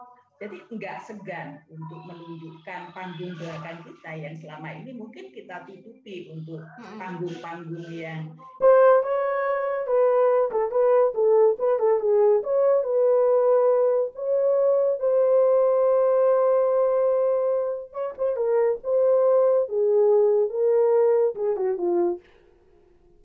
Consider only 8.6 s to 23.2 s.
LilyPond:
\new Staff \with { instrumentName = "horn" } { \time 4/4 \tempo 4 = 141 c''4 cis''2 b'4~ | b'8 a'8 b'4 a'4 b'8 a'8 | gis'4 cis''4 b'2~ | b'4 cis''2 c''4~ |
c''1~ | c''2 cis''8 c''8 ais'4 | c''2 gis'2 | ais'2 gis'8 fis'8 f'4 | }